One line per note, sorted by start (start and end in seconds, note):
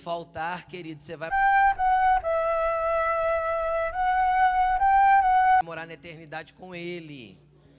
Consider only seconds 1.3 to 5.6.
1.30 1.73 G5
1.76 2.19 F#5
2.22 3.92 E5
3.92 4.78 F#5
4.78 5.21 G5
5.21 5.61 F#5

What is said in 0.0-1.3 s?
faltar, querido, você vai